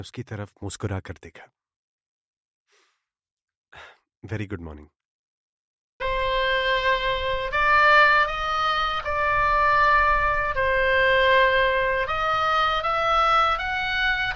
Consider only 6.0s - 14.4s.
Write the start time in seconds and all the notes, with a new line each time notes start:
6.00 C5
7.51 D5
8.26 D#5
9.04 D5
10.55 C5
12.07 D#5
12.83 E5
13.58 F#5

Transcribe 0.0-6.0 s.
उसकी तरफ़ मुस्कुरा कर देखा। Very good morning.